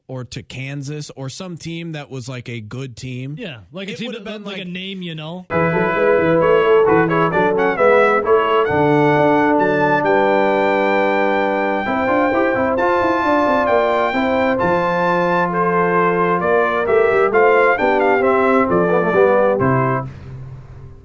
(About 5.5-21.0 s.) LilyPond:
<<
  \new Staff \with { instrumentName = "trumpet" } { \time 4/4 \tempo 4 = 132 b'2 cis''4 b'8 cis''8 | d''8 fis''8 e''4 cis''4 fis''4~ | fis''4 a''4 g''2~ | g''1 |
a''2 g''2 | a''2 c''2 | d''4 e''4 f''4 g''8 f''8 | e''4 d''2 c''4 | }
  \new Staff \with { instrumentName = "horn" } { \time 4/4 gis'8 a'8 b'4. a'4 gis'8 | a'4 b'4 a'2~ | a'2 b'2~ | b'2 c''2~ |
c''4 d''2 c''4~ | c''2 a'2 | ais'2 c''4 g'4~ | g'4 a'4 g'2 | }
  \new Staff \with { instrumentName = "trombone" } { \time 4/4 e'2. fis'8 e'8 | d'8 cis'8 b4 e'4 d'4~ | d'1~ | d'2 e'8 f'8 g'8 e'8 |
f'2. e'4 | f'1~ | f'4 g'4 f'4 d'4 | c'4. b16 a16 b4 e'4 | }
  \new Staff \with { instrumentName = "tuba" } { \time 4/4 e8 fis8 gis8 e8 a4 e4 | fis4 gis4 a4 d4 | d'4 fis4 g2~ | g2 c'8 d'8 e'8 c'8 |
f'8 e'8 d'8 c'8 ais4 c'4 | f1 | ais4 a8 g8 a4 b4 | c'4 f4 g4 c4 | }
>>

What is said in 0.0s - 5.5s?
or to Kansas or some team that was like a good team. Yeah, like a it team would that have been like, like a name, you know.